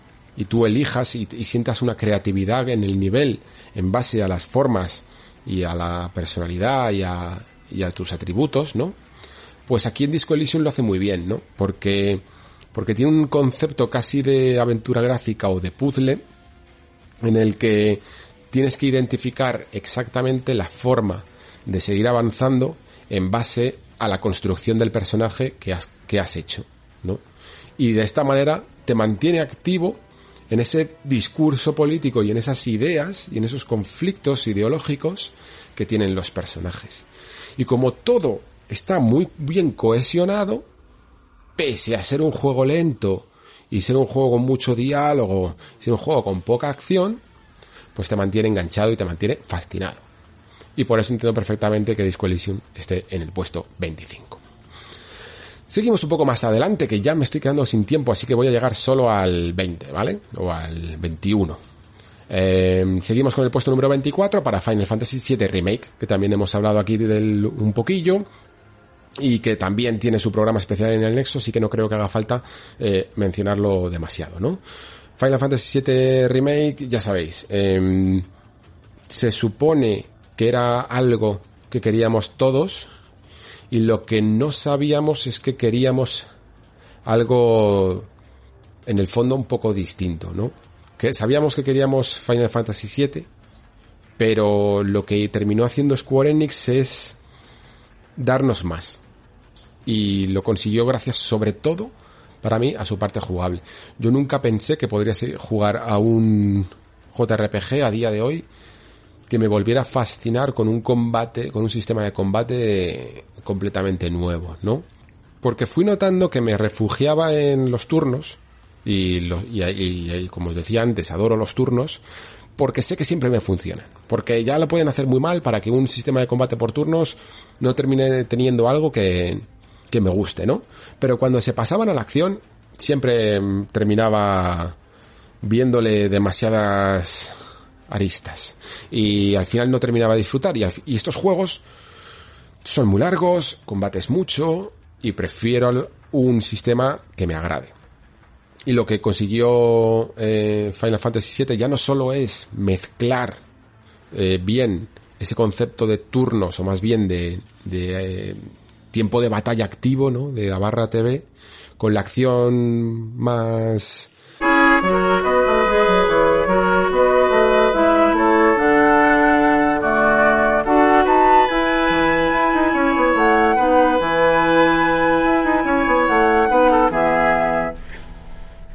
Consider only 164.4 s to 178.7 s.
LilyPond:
<<
  \new Staff \with { instrumentName = "flute" } { \time 4/4 \tempo 4 = 144 cis''2 dis''2 | cis''2 dis''2 | e''4 cis''4 fis''2~ | fis''4 d''2 fis''4 |
a''4 gis''2.~ | gis''4 fis''2 gis''4~ | gis''1 | fis''2 e''2 | }
  \new Staff \with { instrumentName = "oboe" } { \time 4/4 gis'4 cis''16 ais'8. b'2~ | b'4 ais'4 b'2~ | b'4 a'2.~ | a'4 fis'2 a'4 |
b'1 | cis''2 b'2~ | b'2. cis''4~ | cis''4 b'8 a'8 gis'2 | }
  \new Staff \with { instrumentName = "clarinet" } { \time 4/4 e'4 fis'2 gis'4~ | gis'4 fis'2. | e'2 d'2~ | d'4 a2 fis'4~ |
fis'4 e'2.~ | e'2 dis'4 e'4~ | e'1~ | e'4 dis'4 b2 | }
  \new Staff \with { instrumentName = "bassoon" } { \time 4/4 cis'4 fis4 b8 a8 gis8 fis8 | e4 fis4 b4 a4 | gis4 a4 d2~ | d2. d'4 |
dis'4 e'4 e4 e'8 dis'8 | cis'8 b8 a4 b4 e4~ | e2 e'8 dis'8 cis'8 b8 | a4 b4 e2 | }
>>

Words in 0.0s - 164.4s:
y tú elijas y, y, sientas una creatividad en el nivel en base a las formas y a la personalidad y a, y a tus atributos, ¿no? Pues aquí en Disco Elysium lo hace muy bien, ¿no? Porque, porque tiene un concepto casi de aventura gráfica o de puzzle en el que tienes que identificar exactamente la forma de seguir avanzando en base a la construcción del personaje que has, que has hecho, ¿no? Y de esta manera te mantiene activo en ese discurso político y en esas ideas y en esos conflictos ideológicos que tienen los personajes. Y como todo está muy bien cohesionado, pese a ser un juego lento y ser un juego con mucho diálogo, ser un juego con poca acción, pues te mantiene enganchado y te mantiene fascinado. Y por eso entiendo perfectamente que Disco Elysium esté en el puesto 25. Seguimos un poco más adelante, que ya me estoy quedando sin tiempo, así que voy a llegar solo al 20, ¿vale? O al 21. Eh, seguimos con el puesto número 24 para Final Fantasy VII Remake, que también hemos hablado aquí del un poquillo y que también tiene su programa especial en el Nexo, así que no creo que haga falta eh, mencionarlo demasiado, ¿no? Final Fantasy VII Remake, ya sabéis, eh, se supone que era algo que queríamos todos y lo que no sabíamos es que queríamos algo en el fondo un poco distinto, ¿no? Que sabíamos que queríamos Final Fantasy VII, pero lo que terminó haciendo Square Enix es darnos más. Y lo consiguió gracias sobre todo, para mí, a su parte jugable. Yo nunca pensé que podría jugar a un JRPG a día de hoy que me volviera a fascinar con un combate, con un sistema de combate completamente nuevo, ¿no? Porque fui notando que me refugiaba en los turnos, y, y, como os decía antes, adoro los turnos, porque sé que siempre me funcionan. Porque ya lo pueden hacer muy mal para que un sistema de combate por turnos no termine teniendo algo que, que me guste, ¿no? Pero cuando se pasaban a la acción, siempre terminaba viéndole demasiadas aristas. Y al final no terminaba de disfrutar. Y, estos juegos son muy largos, combates mucho y prefiero un sistema que me agrade. Y lo que consiguió eh, Final Fantasy VII ya no solo es mezclar eh, bien ese concepto de turnos o más bien de, eh, tiempo de batalla activo, ¿no? De la barra TV con la acción más